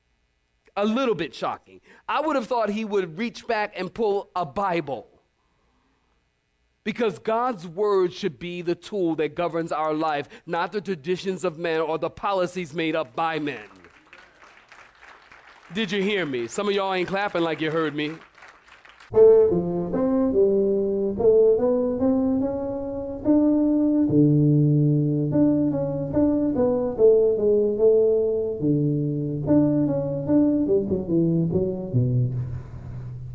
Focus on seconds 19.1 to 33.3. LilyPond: \new Staff \with { instrumentName = "tuba" } { \time 4/4 \tempo 4 = 145 a4 f4 c'4 g4~ | g4 a4 b4 c'4 | cis'2 d'2 | d2. d'4 |
cis'4 d'4 b4 a4 | gis4 a2 d4~ | d4 d'4 cis'4 d'4 | g8 fis8 e4 fis4 b,4 | }